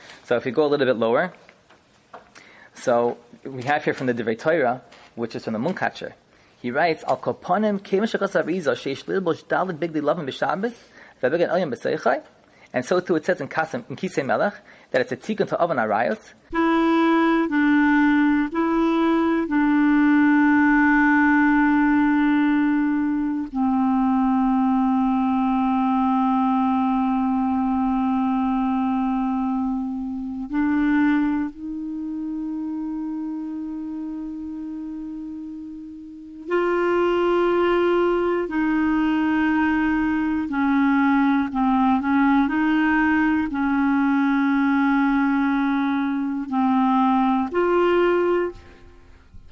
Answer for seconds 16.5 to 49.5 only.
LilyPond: \new Staff \with { instrumentName = "clarinet" } { \time 4/4 \tempo 4 = 60 e'4 d'4 e'4 d'4~ | d'2. c'4~ | c'1~ | c'2 d'4 dis'4~ |
dis'1 | f'2 dis'2 | cis'4 c'8 cis'8 dis'4 cis'4~ | cis'2 c'4 f'4 | }